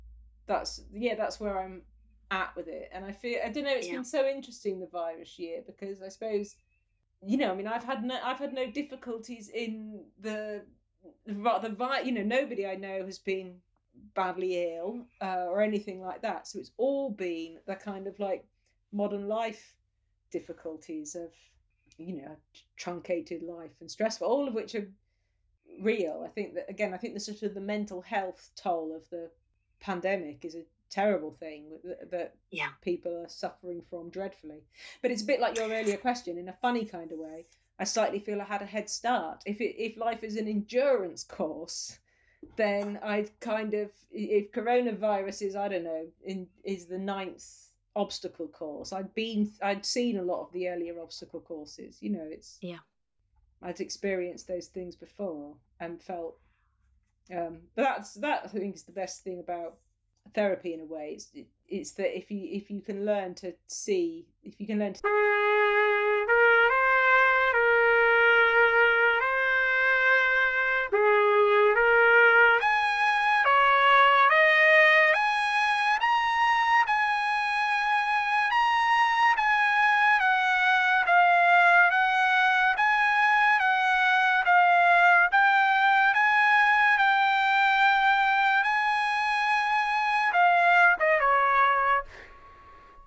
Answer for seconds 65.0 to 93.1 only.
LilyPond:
\new Staff \with { instrumentName = "trumpet" } { \time 4/4 \tempo 4 = 71 gis'4. ais'8 c''4 ais'4~ | ais'4 c''2 gis'4 | ais'4 gis''4 cis''4 dis''4 | gis''4 ais''4 gis''2 |
ais''4 gis''4 fis''4 f''4 | fis''4 gis''4 fis''4 f''4 | g''4 gis''4 g''2 | gis''2 f''8. dis''16 cis''4 | }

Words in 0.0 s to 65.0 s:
that's yeah, that's where I'm at with it. And I feel I don't know. It's yeah. been so interesting the virus year because I suppose, you know, I mean, I've had no, I've had no difficulties in the the you know nobody I know has been badly ill uh, or anything like that. So it's all been the kind of like modern life difficulties of you know truncated life and stressful, all of which are real. I think that again, I think the sort of the mental health toll of the pandemic is a terrible thing that yeah. people are suffering from dreadfully. But it's a bit like your earlier question in a funny kind of way. I slightly feel I had a head start. If it, if life is an endurance course, then I'd kind of if coronavirus is I don't know in is the ninth obstacle course. I'd been I'd seen a lot of the earlier obstacle courses. You know, it's yeah. I'd experienced those things before and felt. Um, but that's that I think is the best thing about therapy in a way. It's it's that if you if you can learn to see if you can learn to